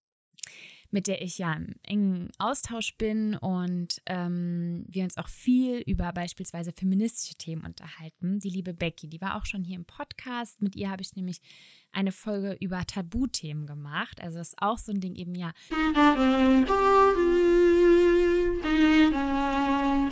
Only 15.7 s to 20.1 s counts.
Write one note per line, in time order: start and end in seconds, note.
15.71 15.94 D#4
15.94 16.15 D4
16.15 16.64 C4
16.68 17.14 G4
17.14 18.61 F4
18.64 19.11 D#4
19.11 20.09 C#4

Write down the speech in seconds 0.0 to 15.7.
mit der ich ja im engen Austausch bin und ähm, wir uns auch viel über beispielsweise feministische Themen unterhalten. Die liebe Becky, die war auch schon hier im Podcast. Mit ihr habe ich nämlich eine Folge über Tabuthemen gemacht. Also das ist auch so ein Ding, eben ja,